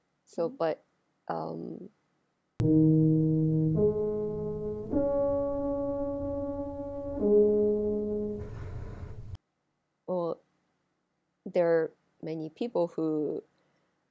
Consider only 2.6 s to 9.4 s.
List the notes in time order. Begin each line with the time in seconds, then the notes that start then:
2.60 D#3
3.74 G#3
4.92 C#4
7.19 G#3